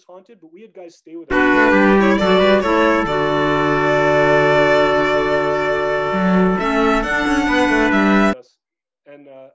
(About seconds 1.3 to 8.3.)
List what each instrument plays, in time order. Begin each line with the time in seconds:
1.30 cello B3, clarinet D4, trumpet F#4, violin B4
1.54 cello A3
1.71 cello G3, trumpet G4
1.98 clarinet E4, violin C#5
2.18 cello F#3, clarinet F#4, trumpet A4, violin D5
2.39 cello G3, trumpet B4
2.60 cello A3, clarinet E4, trumpet A4, violin C#5
3.04 cello D3, clarinet F#4, violin D5
6.11 cello F#3
6.59 cello A3, clarinet C#4, violin E5
7.03 cello D4, clarinet D4, violin F#5
7.27 cello C#4
7.47 cello B3, trumpet B4
7.69 cello A3
7.91 cello G3, violin E5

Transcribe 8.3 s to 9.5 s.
us. And uh,